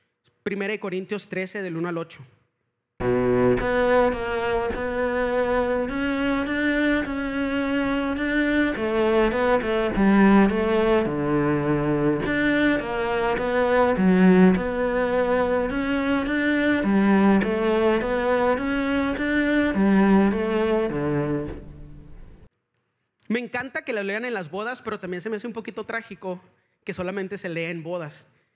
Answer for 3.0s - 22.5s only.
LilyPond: \new Staff \with { instrumentName = "cello" } { \time 4/4 \tempo 4 = 104 b,4 b4 ais4 b4~ | b4 cis'4 d'4 cis'4~ | cis'4 d'4 a4 b8 a8 | g4 a4 d2 |
d'4 ais4 b4 fis4 | b2 cis'4 d'4 | g4 a4 b4 cis'4 | d'4 g4 a4 d4 | }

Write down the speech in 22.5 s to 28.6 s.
Me encanta que la lean en las bodas, pero también se me hace un poquito trágico que solamente se lea en bodas.